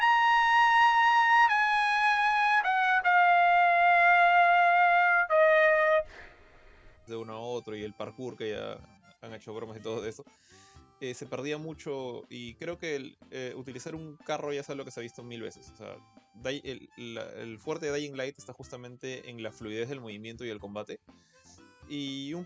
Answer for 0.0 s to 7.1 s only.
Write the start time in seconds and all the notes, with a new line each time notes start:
0.00 A#5
1.49 G#5
2.63 F#5
3.03 F5
5.29 D#5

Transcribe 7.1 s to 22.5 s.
de uno a otro y el parkour que ya han hecho bromas y todo eso. Eh, se perdía mucho y creo que el, eh, utilizar un carro ya es algo que se ha visto mil veces. O sea, el, fuerte de Dying Light está justamente en la fluidez del movimiento y el combate. Y un